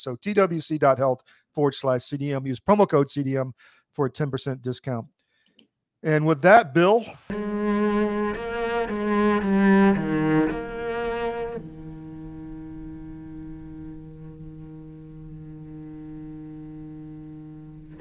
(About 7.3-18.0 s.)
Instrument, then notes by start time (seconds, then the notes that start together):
cello
7.30 G#3
8.35 A#3
8.88 G#3
9.41 G3
9.95 D#3
10.49 A#3
11.57 D#3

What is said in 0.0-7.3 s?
So twc.health forward slash CDM. Use promo code CDM for a 10% discount. And with that, Bill,